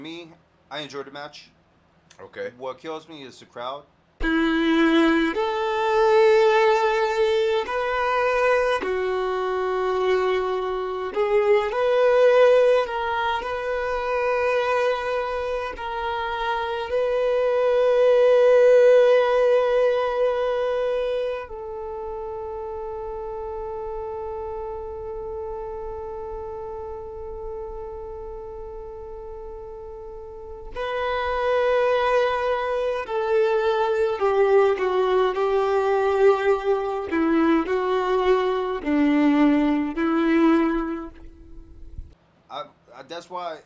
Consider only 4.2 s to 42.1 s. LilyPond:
\new Staff \with { instrumentName = "violin" } { \time 4/4 \tempo 4 = 52 e'4 a'2 b'4 | fis'2 gis'8 b'4 ais'8 | b'2 ais'4 b'4~ | b'2. a'4~ |
a'1~ | a'2. b'4~ | b'4 a'4 g'8 fis'8 g'4~ | g'8 e'8 fis'4 d'4 e'4 | }